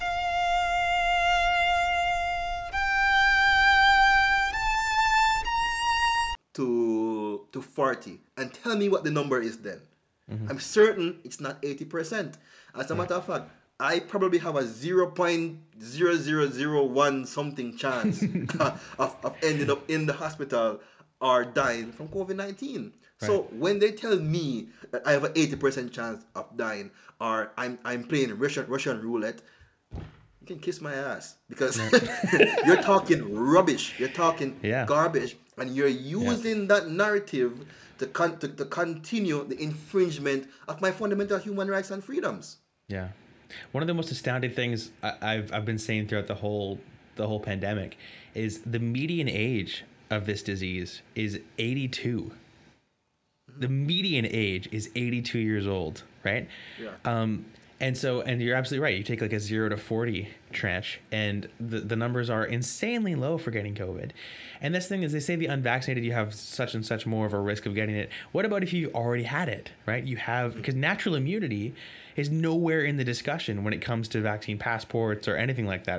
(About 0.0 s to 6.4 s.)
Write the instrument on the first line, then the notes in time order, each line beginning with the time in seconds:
violin
0.00 F5
2.71 G5
4.52 A5
5.44 A#5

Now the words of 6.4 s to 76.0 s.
to to forty and tell me what the number is then? Mm-hmm. I'm certain it's not eighty percent. As a matter of fact, I probably have a 0.0001 something chance of, of ending up in the hospital or dying from COVID 19. Right. So when they tell me that I have an 80% chance of dying or I'm, I'm playing Russian, Russian roulette, you can kiss my ass because you're talking rubbish, you're talking yeah. garbage, and you're using yeah. that narrative to, con- to, to continue the infringement of my fundamental human rights and freedoms. Yeah. One of the most astounding things I, have I've been saying throughout the whole the whole pandemic is the median age of this disease is 82. The median age is 82 years old, right? Yeah. Um, and so, and you're absolutely right. You take like a zero to 40 trench, and the, the numbers are insanely low for getting COVID. And this thing is, they say the unvaccinated, you have such and such more of a risk of getting it. What about if you already had it, right? You have, because natural immunity is nowhere in the discussion when it comes to vaccine passports or anything like that,